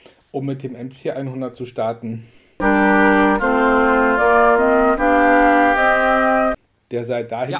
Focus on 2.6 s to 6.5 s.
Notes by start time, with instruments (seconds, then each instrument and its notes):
2.60 bassoon G3, clarinet D4, oboe G4, flute A#4
3.39 bassoon A3, clarinet C4, oboe F4, flute C5
4.17 clarinet A#3, bassoon A#3, flute D5
4.57 clarinet C4, flute D#5
4.96 bassoon B3, clarinet D4, oboe G4, flute F5
5.75 bassoon C4, clarinet C4, flute D#5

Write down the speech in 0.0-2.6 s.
um mit dem MC100 zu starten,